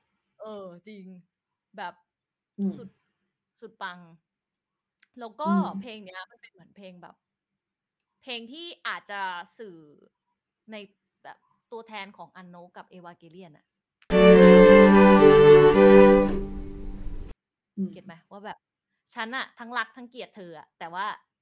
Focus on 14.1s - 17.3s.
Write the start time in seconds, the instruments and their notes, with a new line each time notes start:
14.10 cello F#3, viola A3, violin A4 D5
14.35 viola D4, violin C5
14.68 cello G3
14.91 violin G4 B4
15.19 cello D3, violin A4
15.48 violin F#4
15.72 cello G3, violin G4 B4